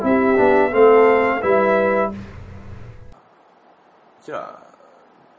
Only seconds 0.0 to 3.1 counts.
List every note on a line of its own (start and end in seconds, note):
0.00 0.38 C4
0.00 0.35 E4
0.00 0.74 E5
0.06 0.70 G4
0.36 0.74 B3
0.36 0.71 D4
0.70 1.43 A3
0.70 1.41 C4
0.70 1.39 A4
0.70 1.42 F5
1.40 2.13 G3
1.40 2.11 E4
1.40 2.10 B4
1.40 2.11 E5